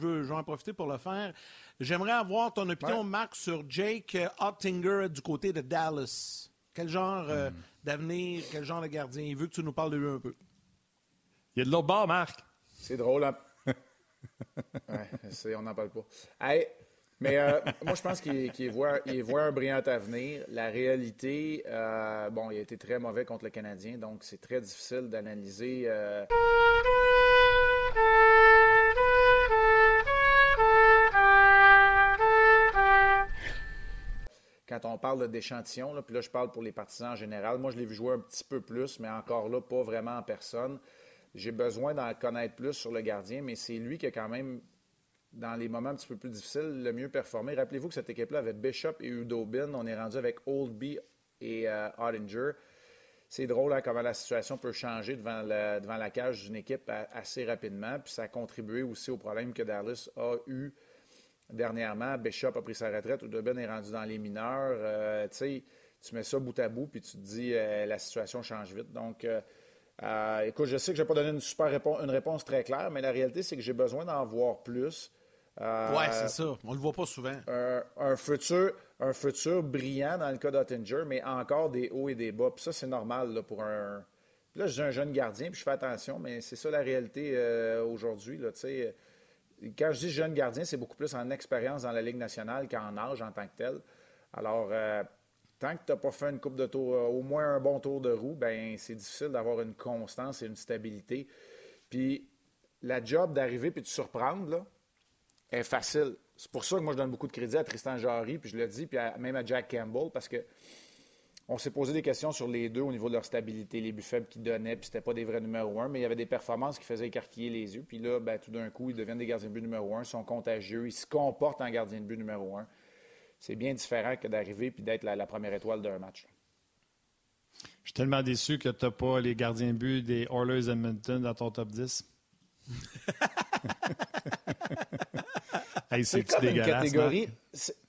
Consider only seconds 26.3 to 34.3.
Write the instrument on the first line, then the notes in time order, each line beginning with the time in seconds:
oboe
26.30 A#4
26.84 B4
27.95 A4
28.95 B4
29.49 A4
30.06 C#5
30.57 A4
31.12 G4
32.18 A4
32.73 G4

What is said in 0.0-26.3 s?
veux, je en profiter pour le faire. J'aimerais avoir ton opinion, Marc, sur Jake Ottinger du côté de Dallas. Quel genre euh, hmm. d'avenir, quel genre de gardien? Il veut que tu nous parles de lui un peu? Il y a de l'autre bord, Marc. C'est drôle, hein? on n'en parle pas. Mais euh, moi, je pense qu'il voit, un brillant avenir. La réalité, euh, bon, il a été très mauvais contre le Canadien, donc c'est très difficile d'analyser